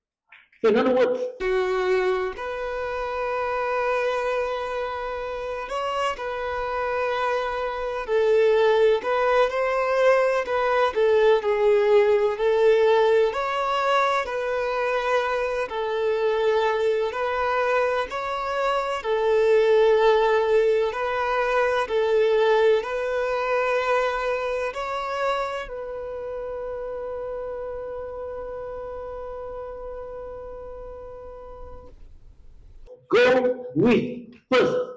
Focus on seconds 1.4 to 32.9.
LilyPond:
\new Staff \with { instrumentName = "violin" } { \time 4/4 \tempo 4 = 63 fis'4 b'2.~ | b'8 cis''8 b'2 a'4 | b'8 c''4 b'8 a'8 gis'4 a'8~ | a'8 cis''4 b'4. a'4~ |
a'8 b'4 cis''4 a'4.~ | a'8 b'4 a'4 b'4.~ | b'8 cis''4 b'2~ b'8~ | b'1 | }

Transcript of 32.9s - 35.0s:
go with first,